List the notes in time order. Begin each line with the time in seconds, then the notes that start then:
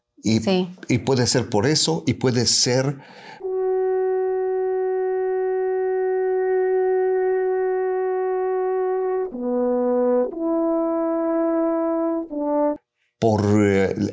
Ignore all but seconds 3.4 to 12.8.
3.40 F#4
9.32 B3
10.31 E4
12.30 D4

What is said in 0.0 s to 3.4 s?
Y, y puede ser por eso y puede ser